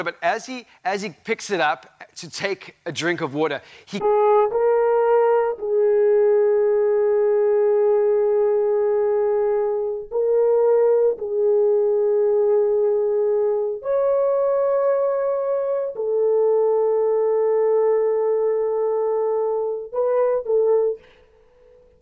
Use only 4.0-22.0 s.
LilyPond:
\new Staff \with { instrumentName = "horn" } { \time 4/4 \tempo 4 = 113 gis'4 ais'2 gis'4~ | gis'1~ | gis'2.~ gis'8 ais'8~ | ais'4. gis'2~ gis'8~ |
gis'2~ gis'8 cis''4.~ | cis''2~ cis''8 a'4.~ | a'1~ | a'2 b'4 a'4 | }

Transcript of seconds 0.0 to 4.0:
But as he, as he picks it up to take a drink of water, he